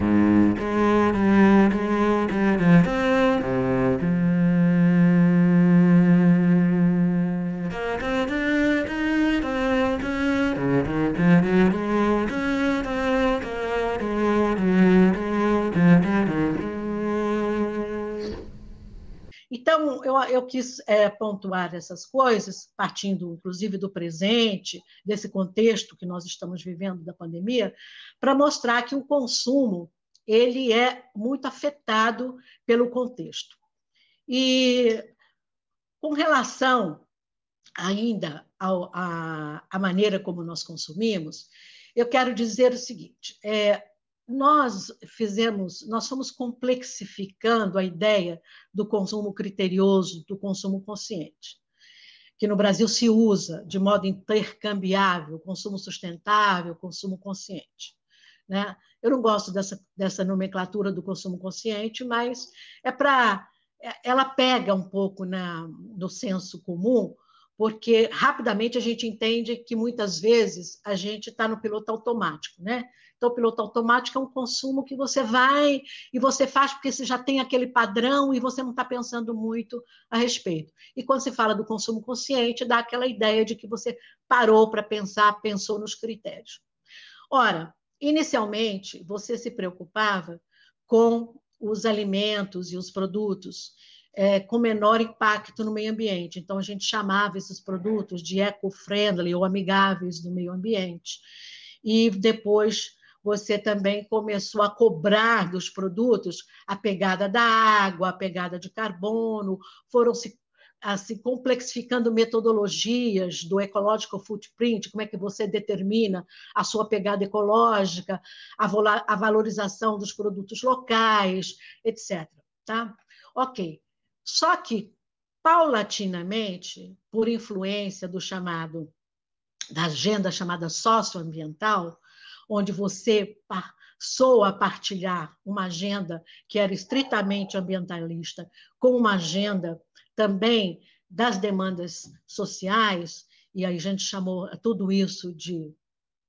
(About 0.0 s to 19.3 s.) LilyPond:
\new Staff \with { instrumentName = "cello" } { \time 4/4 \tempo 4 = 105 gis,4 gis4 g4 gis4 | g8 f8 c'4 c4 f4~ | f1~ | f4. ais8 c'8 d'4 dis'8~ |
dis'8 c'4 cis'4 cis8 dis8 f8 | fis8 gis4 cis'4 c'4 ais8~ | ais8 gis4 fis4 gis4 f8 | g8 dis8 gis2. | }